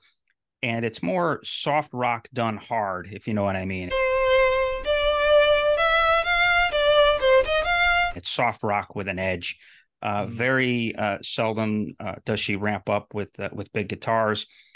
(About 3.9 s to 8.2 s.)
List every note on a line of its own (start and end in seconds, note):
3.90 4.83 C5
4.84 5.77 D5
5.77 6.24 E5
6.24 6.71 F5
6.71 7.18 D5
7.20 7.43 C5
7.45 7.64 D#5
7.64 8.11 F5